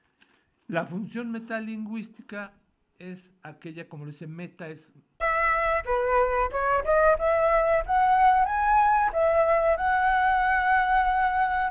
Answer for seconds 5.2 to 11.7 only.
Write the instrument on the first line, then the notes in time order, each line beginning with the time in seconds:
flute
5.20 E5
5.85 B4
6.51 C#5
6.84 D#5
7.18 E5
7.86 F#5
8.45 G#5
9.12 E5
9.77 F#5